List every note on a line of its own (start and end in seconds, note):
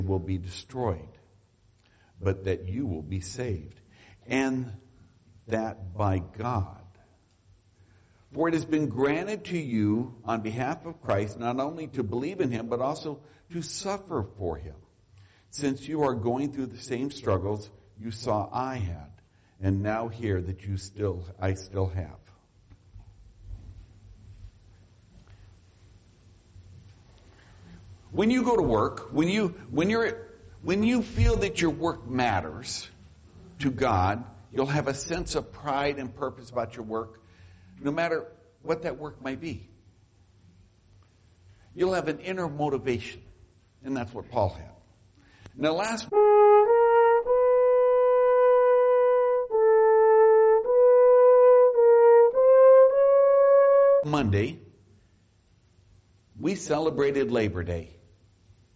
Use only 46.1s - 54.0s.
46.12 46.66 G#4
46.66 47.22 A#4
47.25 49.50 B4
49.50 50.63 A4
50.64 51.73 B4
51.73 52.30 A#4
52.33 52.89 C5
52.89 54.02 C#5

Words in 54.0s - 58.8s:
Monday, we celebrated Labor Day.